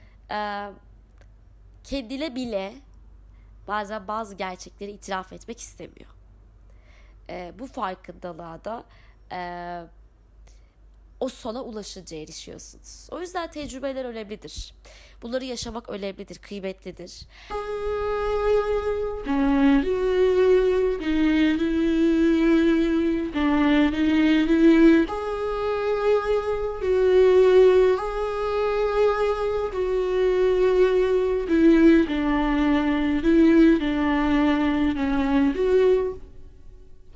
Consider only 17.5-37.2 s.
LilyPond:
\new Staff \with { instrumentName = "viola" } { \time 4/4 \tempo 4 = 103 gis'2. cis'4 | fis'2 dis'4 e'4~ | e'2 d'4 dis'4 | e'4 gis'2. |
fis'2 gis'2~ | gis'4 fis'2. | e'4 d'2 e'4 | d'2 cis'4 fis'4 | }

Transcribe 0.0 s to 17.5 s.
e, kendine bile bazen bazı gerçekleri itiraf etmek istemiyor. E, bu farkındalığa da e, o sona ulaşınca erişiyorsunuz. O yüzden tecrübeler önemlidir. Bunları yaşamak önemlidir, kıymetlidir.